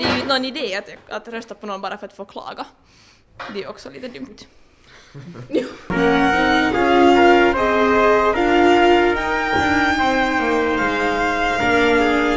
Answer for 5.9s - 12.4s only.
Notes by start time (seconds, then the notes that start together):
5.90 A#3 C#4 A#4
5.96 F#5
6.31 C4 D#4
6.72 C#4 F4 G#4 F5
7.15 A#4
7.53 C4 G#4 C5 D#5
8.33 D4 F4 A#4 F5
9.13 D#4 G5
9.59 D4
9.98 C4 C5
10.38 A#3
10.76 G#3 F5
11.59 A#3 D4 A#4
11.99 G#4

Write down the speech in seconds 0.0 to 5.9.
Det är ju någon idé att, att rösta på någon bara för att få klaga. Det är också lite dumt.